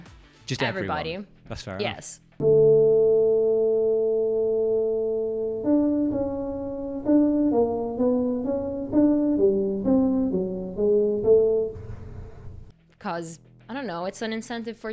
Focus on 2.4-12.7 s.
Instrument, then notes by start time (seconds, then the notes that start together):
tuba
2.40 A3
5.64 D4
6.11 C#4
7.05 D4
7.51 A#3
7.98 B3
8.44 C#4
8.92 D4
9.37 G3
9.84 C4
10.31 F#3
10.76 G#3
11.23 A3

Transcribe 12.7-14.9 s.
because I don't know, it's an incentive for